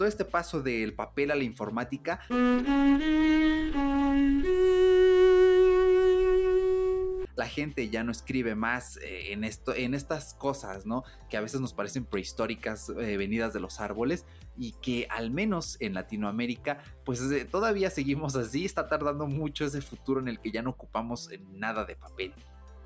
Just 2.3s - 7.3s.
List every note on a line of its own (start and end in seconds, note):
2.30 2.64 B3
2.64 2.99 C#4
2.99 3.70 D#4
3.73 4.43 C#4
4.43 7.25 F#4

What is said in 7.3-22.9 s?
la gente ya no escribe más eh, en esto, en estas cosas, ¿no? Que a veces nos parecen prehistóricas, venidas de los árboles y que al menos en Latinoamérica, pues todavía seguimos así, está tardando mucho ese futuro en el que ya no ocupamos nada de papel.